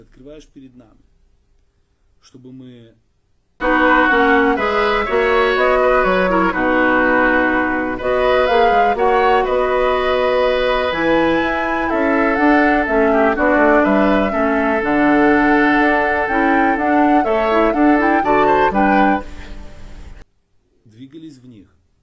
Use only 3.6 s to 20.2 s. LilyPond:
<<
  \new Staff \with { instrumentName = "flute" } { \time 4/4 \tempo 4 = 123 b'4 fis''4 e''2 | dis''4 cis''4 b'2~ | b'4 dis''4 f''4 fis''4 | dis''2. gis''4~ |
gis''4 e''4 fis''4 e''4 | d''4 e''2 fis''4~ | fis''2 g''4 fis''4 | e''4 fis''8 g''8 a''4 g''4 | }
  \new Staff \with { instrumentName = "oboe" } { \time 4/4 fis'2 b'4 cis''4~ | cis''8 b'4 ais'8 fis'2~ | fis'4 b'2 cis''4 | b'1~ |
b'4 a'2~ a'8 g'8 | fis'4 b'4 a'2~ | a'1 | cis''4 a'4 d''8 c''8 b'4 | }
  \new Staff \with { instrumentName = "clarinet" } { \time 4/4 dis'4 cis'4 gis'4 fis'4~ | fis'4. e'8 dis'2~ | dis'4 fis'4 gis'4 fis'4~ | fis'2. e'4~ |
e'2 d'4 cis'4 | d'2 cis'4 d'4~ | d'2 e'4 d'4 | a'8 e'8 d'8 e'8 fis'4 d'4 | }
  \new Staff \with { instrumentName = "bassoon" } { \time 4/4 b4 ais4 gis4 ais4 | b4 fis4 b,2~ | b,4 b4 ais8 gis8 ais4 | b2. e4 |
e'4 cis'4 d'4 a4 | b8 a8 g4 a4 d4~ | d4 d'4 cis'4 d'4 | a4 d'4 d4 g4 | }
>>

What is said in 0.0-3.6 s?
открываешь перед нами, чтобы мы